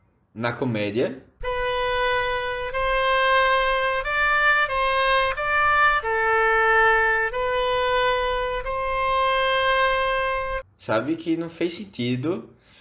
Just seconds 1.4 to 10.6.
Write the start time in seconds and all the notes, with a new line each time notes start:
1.43 B4
2.72 C5
4.04 D5
4.68 C5
5.36 D5
6.02 A4
7.32 B4
8.64 C5